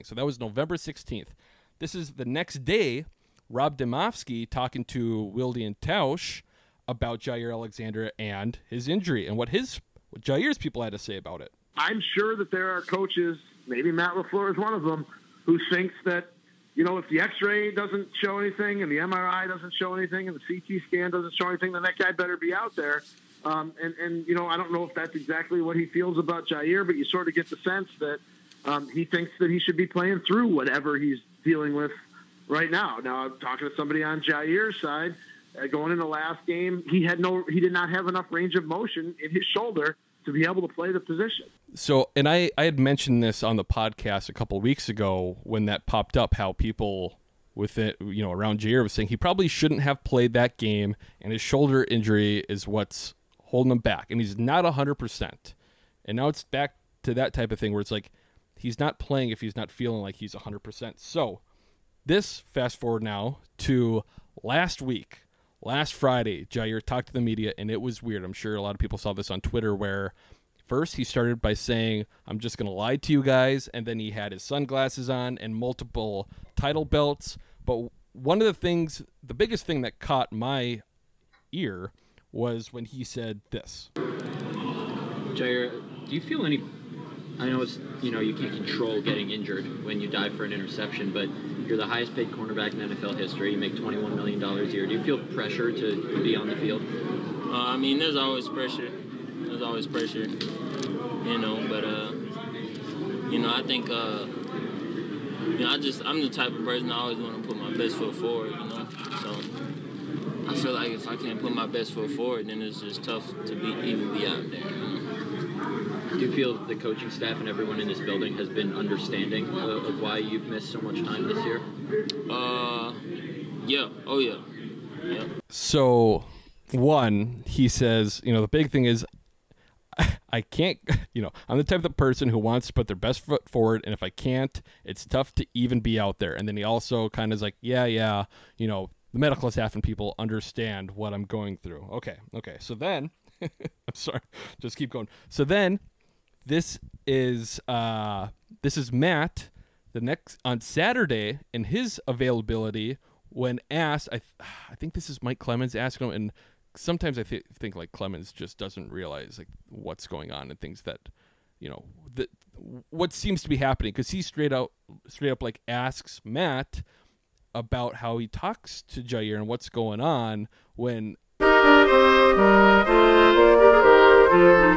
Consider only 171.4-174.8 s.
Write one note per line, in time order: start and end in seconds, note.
171.40 171.63 D#4
171.40 172.85 G4
171.40 171.86 A#4
171.40 173.34 D#5
171.63 171.87 D4
171.86 172.36 C4
171.86 172.34 C5
172.36 172.84 G3
172.36 172.85 A#4
172.85 173.34 A3
172.85 173.59 F4
172.85 173.57 C5
173.34 173.82 A#3
173.34 173.80 D5
173.58 173.71 G4
173.58 174.29 A#4
173.71 173.82 G#4
173.80 174.31 D#3
173.80 174.29 G4
173.80 174.76 C5
174.29 174.76 F3
174.29 174.53 F4
174.29 174.76 A4
174.58 174.76 D#4